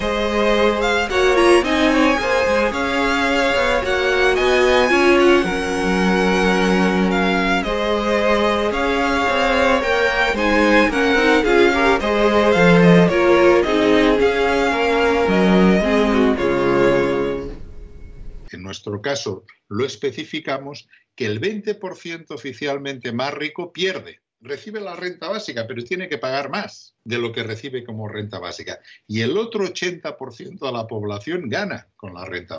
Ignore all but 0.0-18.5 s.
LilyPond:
<<
  \new Staff \with { instrumentName = "violin" } { \time 4/4 \tempo 4 = 110 dis''4. f''8 fis''8 ais''8 gis''4~ | gis''4 f''2 fis''4 | gis''4. fis''2~ fis''8~ | fis''4 f''4 dis''2 |
f''2 g''4 gis''4 | fis''4 f''4 dis''4 f''8 dis''8 | cis''4 dis''4 f''2 | dis''2 cis''2 | }
  \new Staff \with { instrumentName = "violin" } { \time 4/4 c''2 cis''4 dis''8 cis''8 | c''4 cis''2. | dis''4 cis''4 ais'2~ | ais'2 c''2 |
cis''2. c''4 | ais'4 gis'8 ais'8 c''2 | ais'4 gis'2 ais'4~ | ais'4 gis'8 fis'8 f'2 | }
  \new Staff \with { instrumentName = "viola" } { \time 4/4 gis'2 fis'8 f'8 dis'4 | gis'2. fis'4~ | fis'4 f'4 cis'2~ | cis'2 gis'2~ |
gis'2 ais'4 dis'4 | cis'8 dis'8 f'8 g'8 gis'4 a'4 | f'4 dis'4 cis'2~ | cis'4 c'4 gis2 | }
  \new Staff \with { instrumentName = "cello" } { \time 4/4 gis2 ais4 c'4 | ais8 gis8 cis'4. b8 ais4 | b4 cis'4 fis2~ | fis2 gis2 |
cis'4 c'4 ais4 gis4 | ais8 c'8 cis'4 gis4 f4 | ais4 c'4 cis'4 ais4 | fis4 gis4 cis2 | }
>>